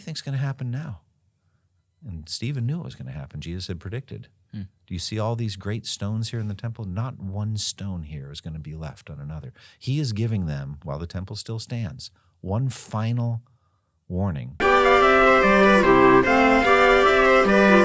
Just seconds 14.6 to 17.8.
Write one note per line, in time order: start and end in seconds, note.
14.60 15.01 B3
14.60 15.73 G4
14.60 15.22 D5
14.60 14.80 G5
14.84 15.01 F5
15.01 15.42 C4
15.01 15.42 E5
15.26 15.64 C5
15.42 15.83 G3
15.42 15.82 D5
15.64 15.84 B4
15.75 15.83 F4
15.82 16.23 C3
15.82 16.24 E4
15.82 16.23 G4
15.82 16.23 C5
16.23 16.63 A3
16.23 16.65 C4
16.23 16.63 C5
16.23 17.04 F5
16.63 17.03 B3
16.63 17.67 G4
16.63 17.25 D5
17.04 17.44 C4
17.04 17.45 E5
17.25 17.46 C5
17.44 17.84 G3
17.44 17.84 B4
17.44 17.84 D5
17.68 17.84 F4